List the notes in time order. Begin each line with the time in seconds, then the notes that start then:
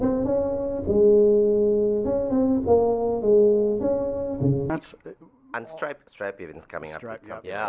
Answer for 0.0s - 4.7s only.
0.00 C4
0.24 C#4
0.87 G#3
2.04 C#4
2.30 C4
2.66 A#3
3.21 G#3
3.80 C#4
4.40 C#3